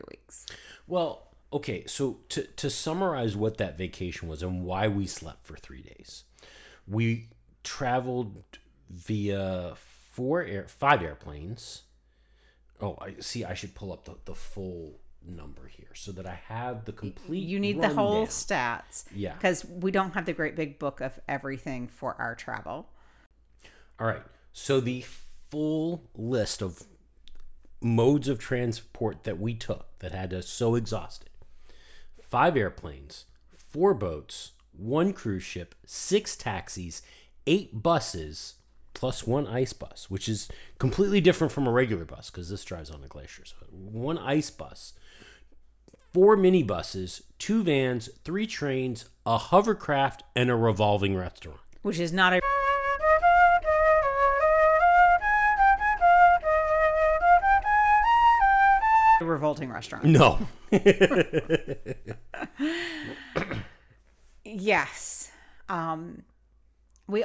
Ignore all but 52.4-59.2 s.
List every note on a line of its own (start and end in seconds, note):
52.41 52.99 C#5
52.99 53.19 D#5
53.21 53.61 F5
53.63 54.02 D#5
54.02 54.39 C#5
54.39 54.79 D#5
54.79 55.19 F5
55.20 55.58 G#5
55.58 55.78 G5
55.78 55.98 G#5
56.00 56.40 F5
56.42 57.20 D#5
57.20 57.40 F5
57.41 57.61 G5
57.63 58.03 G#5
58.03 58.40 A#5
58.40 58.80 G5
58.80 59.20 A5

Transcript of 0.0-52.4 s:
weeks. Well, okay, so to, to summarize what that vacation was and why we slept for three days, we traveled via four air, five airplanes. Oh, I see. I should pull up the, the full number here so that I have the complete. You need the whole stats, Yeah. because we don't have the great big book of everything for our travel. All right. So the full list of modes of transport that we took that had us so exhausted five airplanes, four boats, one cruise ship, six taxis, eight buses, plus one ice bus, which is completely different from a regular bus because this drives on a glacier. So one ice bus, four minibuses, two vans, three trains, a hovercraft, and a revolving restaurant. Which is not a